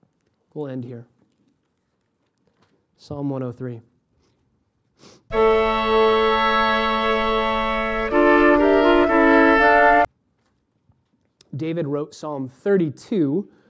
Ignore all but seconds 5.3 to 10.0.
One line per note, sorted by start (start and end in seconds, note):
5.31 8.10 A3
5.31 8.11 A4
5.31 8.11 C#5
5.31 8.09 E5
8.09 9.08 D4
8.09 8.58 F4
8.09 8.58 A4
8.09 8.58 D5
8.58 8.82 G4
8.58 9.07 A#4
8.58 9.57 E5
8.82 9.07 F4
9.07 9.57 C#4
9.07 9.56 E4
9.07 10.05 A4
9.57 10.05 D4
9.57 10.05 F5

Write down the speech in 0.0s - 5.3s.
We'll end here. Psalm 103.